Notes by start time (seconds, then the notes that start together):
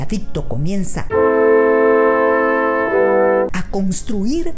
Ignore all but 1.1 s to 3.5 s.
1.10 A3 C4 E4 A4
2.88 G3 B3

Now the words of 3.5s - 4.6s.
a construir